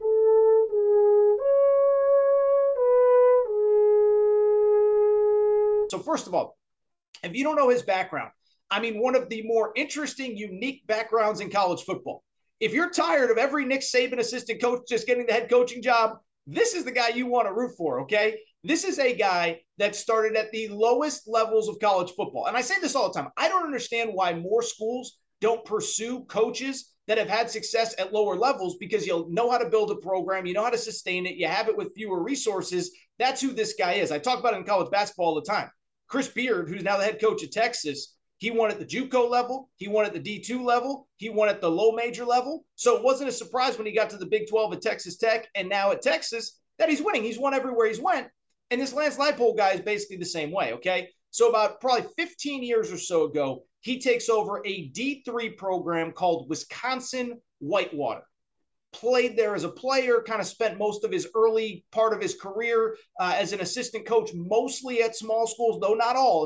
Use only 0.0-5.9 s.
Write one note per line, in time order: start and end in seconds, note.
0.00 0.68 A4
0.68 1.38 G#4
1.38 2.76 C#5
2.76 3.45 B4
3.45 5.89 G#4